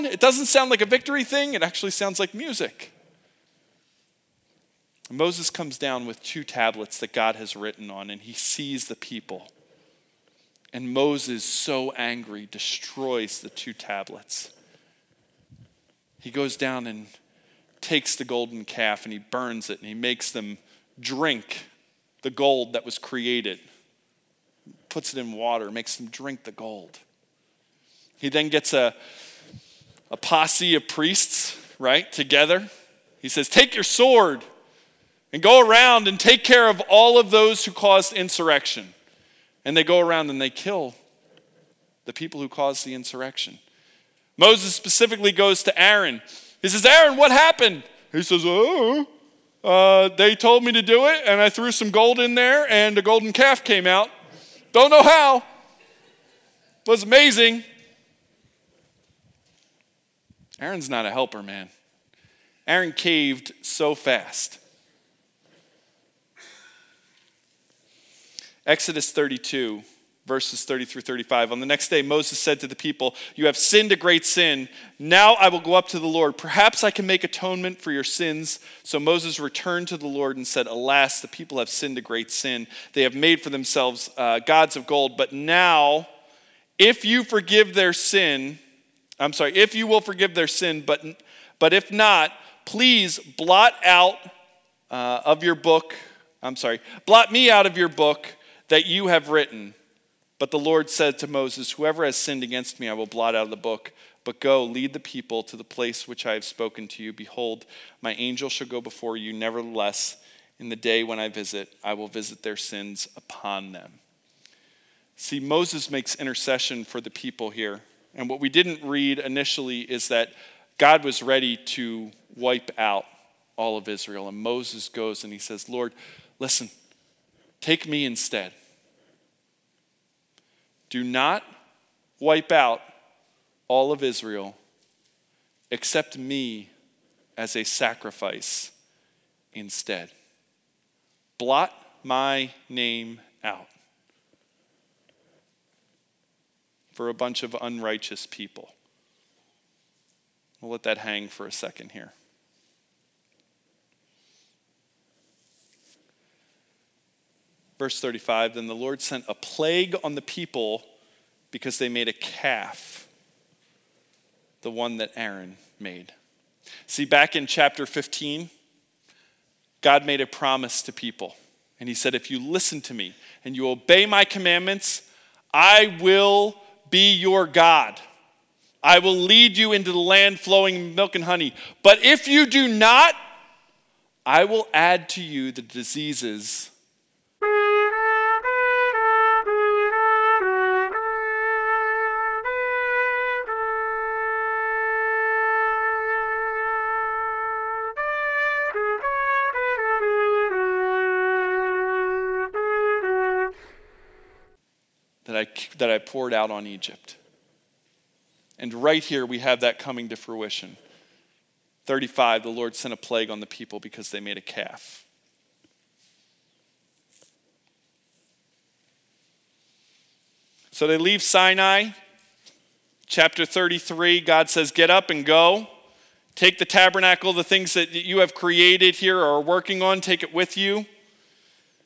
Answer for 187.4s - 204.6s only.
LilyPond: \new Staff \with { instrumentName = "trumpet" } { \time 4/4 \tempo 4 = 119 gis'4 a'4 b'4 a'4 | gis'4 a'4 fis'4 a'4~ | a'2 b'2 | a'1~ |
a'1~ | a'4 d''4. gis'8 cis''4 | b'8 a'8 gis'4 fis'2~ | fis'2 gis'4 fis'4 | }